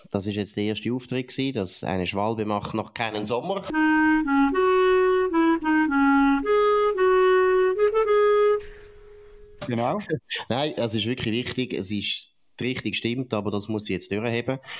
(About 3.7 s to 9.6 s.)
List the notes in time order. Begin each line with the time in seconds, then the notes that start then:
3.70 D#4
4.23 C#4
4.51 F#4
5.29 E4
5.61 D#4
5.87 C#4
6.42 G#4
6.94 F#4
7.75 G#4
7.92 A4
8.04 G#4